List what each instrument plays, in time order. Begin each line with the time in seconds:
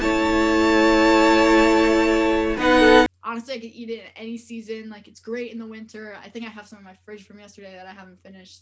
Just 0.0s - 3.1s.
0.00 cello A3, viola E4, violin C#5 A5
2.56 cello B3, viola D#4, violin B4 F#5
2.80 violin A4